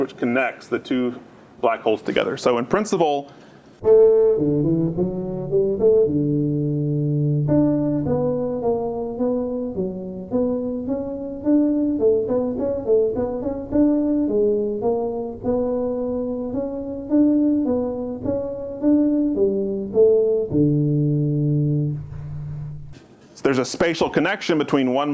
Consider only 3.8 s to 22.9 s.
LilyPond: \new Staff \with { instrumentName = "tuba" } { \time 4/4 \tempo 4 = 106 a4 d8 e8 fis4 g8 a8 | d2~ d8 d'4 b8~ | b8 ais4 b4 fis4 b8~ | b8 cis'4 d'4 a8 b8 cis'8 |
a8 b8 cis'8 d'4 gis4 ais8~ | ais8 b2 cis'4 d'8~ | d'8 b4 cis'4 d'4 g8~ | g8 a4 d2~ d8 | }